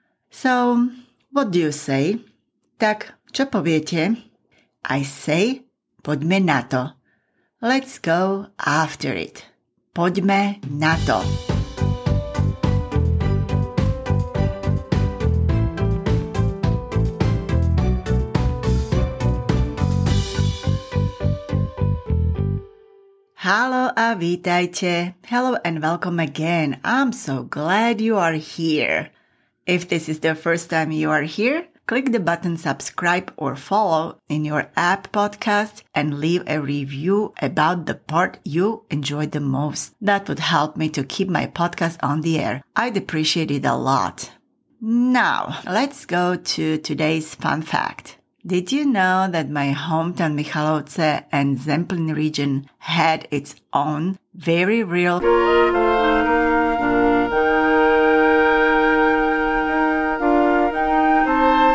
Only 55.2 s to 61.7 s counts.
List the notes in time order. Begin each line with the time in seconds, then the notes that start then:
55.20 A#3 F4 A#4 C#5
55.45 D#5
55.72 A3 C5 F5
55.97 D#4
56.24 A#3 A#4
56.77 A#2 D4
57.29 D#3 D#4 G5
59.67 D#4
60.19 D4 F4 F5
60.70 D#4 G5
61.25 C4 C5 A5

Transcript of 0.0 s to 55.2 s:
So, what do you say? Tak, čo poviete? I say, poďme na to. Let's go after it. Poďme na to. Hello a vítajte. Hello and welcome again. I'm so glad you are here. If this is the first time you are here, click the button subscribe or follow in your app podcast and leave a review about the part you enjoyed the most. That would help me to keep my podcast on the air. I'd appreciate it a lot. Now, let's go to today's fun fact. Did you know that my hometown Michalovce and Zemplín region had its own very real